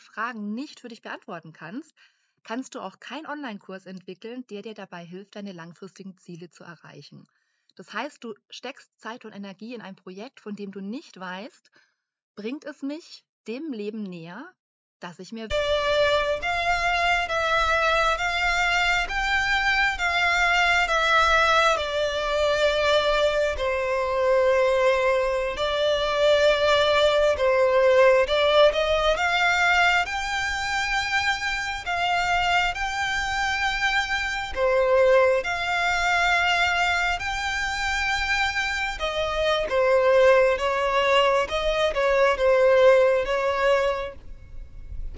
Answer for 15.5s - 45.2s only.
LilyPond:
\new Staff \with { instrumentName = "violin" } { \time 4/4 \tempo 4 = 67 d''4 f''4 e''4 f''4 | g''4 f''4 e''4 d''4~ | d''4 c''2~ c''16 d''8.~ | d''4~ d''16 c''4 d''8 dis''8 f''8.~ |
f''16 g''2 f''4 g''8.~ | g''4~ g''16 c''4 f''4.~ f''16~ | f''16 g''2 dis''8. c''4 | cis''4 dis''8 cis''8 c''4 cis''4 | }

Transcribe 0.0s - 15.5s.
Fragen nicht für dich beantworten kannst, kannst du auch keinen Online-Kurs entwickeln, der dir dabei hilft, deine langfristigen Ziele zu erreichen. Das heißt, du steckst Zeit und Energie in ein Projekt, von dem du nicht weißt, bringt es mich dem Leben näher, das ich mir